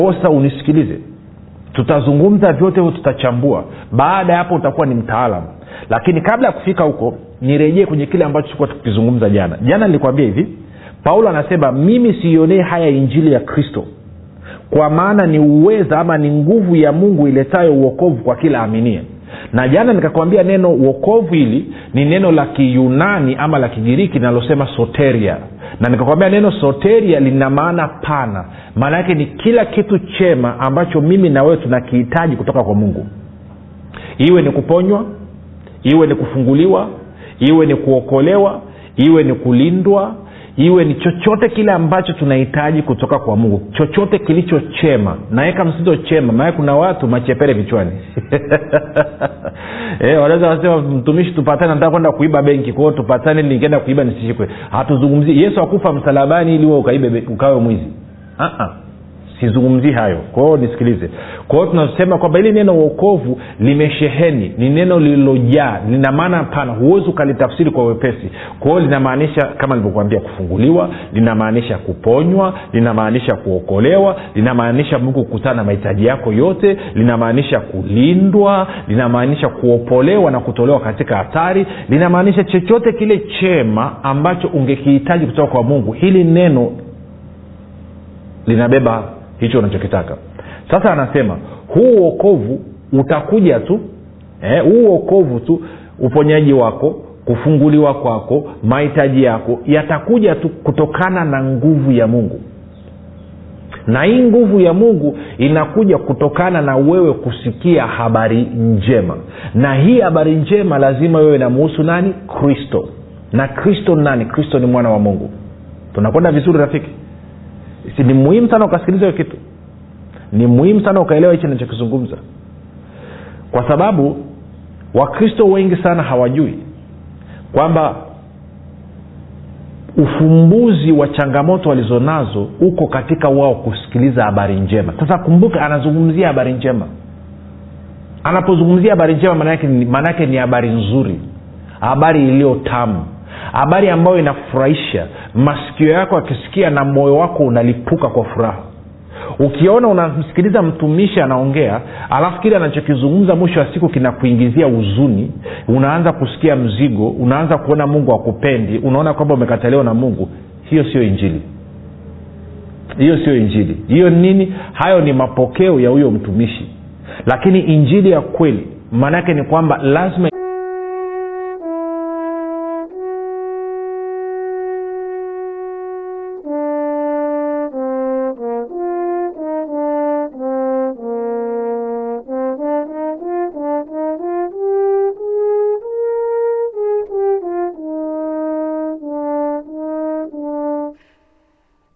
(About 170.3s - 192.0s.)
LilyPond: \new Staff \with { instrumentName = "horn" } { \time 4/4 \tempo 4 = 93 fis'2 e'2 | fis'1~ | fis'4. d'2 c'8~ | c'8 ais8 f'4 dis'8 d'4 c'8~ |
c'8 ais2 c'8 d'8 dis'8 | f'8 d'8 dis'8 f'8 g'4 gis'4 | ais'4. gis'8 g'8 f'8 dis'4~ | dis'4 d'4 dis'4 d'4 | }